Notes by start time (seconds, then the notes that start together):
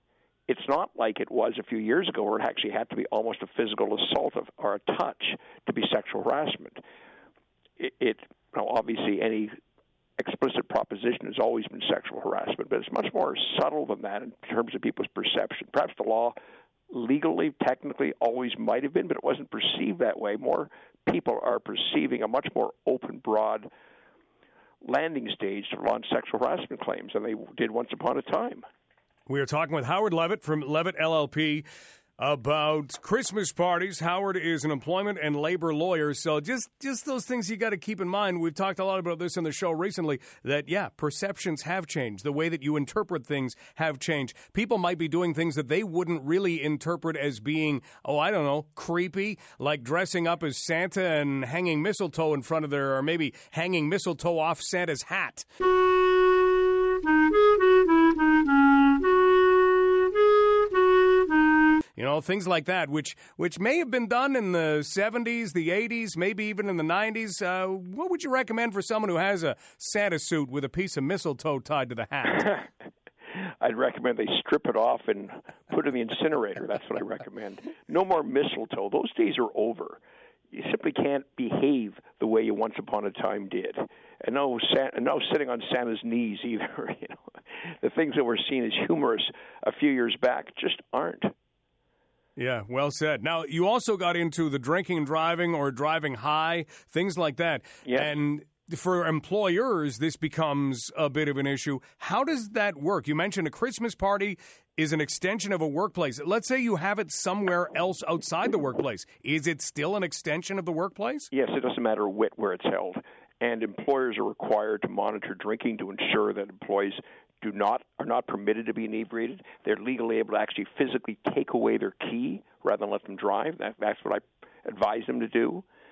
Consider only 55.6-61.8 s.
55.60 F#4
57.03 D#4
57.30 G#4
57.57 F#4
57.85 E4
58.15 D#4
58.43 C#4
59.00 F#4
60.11 G#4
60.71 F#4
61.26 D#4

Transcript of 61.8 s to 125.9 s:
You know things like that, which which may have been done in the '70s, the '80s, maybe even in the '90s. Uh, what would you you recommend for someone who has a Santa suit with a piece of mistletoe tied to the hat? I'd recommend they strip it off and put it in the incinerator. That's what I recommend. No more mistletoe. Those days are over. You simply can't behave the way you once upon a time did. And no, no sitting on Santa's knees either. You know, the things that were seen as humorous a few years back just aren't. Yeah, well said. Now, you also got into the drinking and driving or driving high, things like that. Yeah. And for employers, this becomes a bit of an issue. How does that work? You mentioned a Christmas party is an extension of a workplace. Let's say you have it somewhere else outside the workplace. Is it still an extension of the workplace? Yes, it doesn't matter where it's held. And employers are required to monitor drinking to ensure that employees do not are not permitted to be inebriated. They're legally able to actually physically take away their key rather than let them drive. That, that's what I advise them to do.